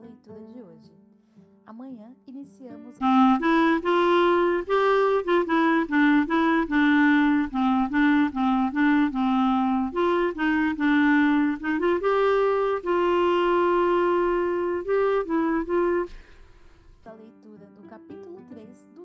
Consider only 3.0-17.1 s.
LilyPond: \new Staff \with { instrumentName = "clarinet" } { \time 4/4 \tempo 4 = 147 c'4 e'4 f'2 | g'4. f'8 e'4 d'4 | e'4 d'2 c'4 | d'4 c'4 d'4 c'4~ |
c'4 f'4 dis'4 d'4~ | d'4 dis'8 f'8 g'2 | f'1~ | f'4 g'4 e'4 f'4 | }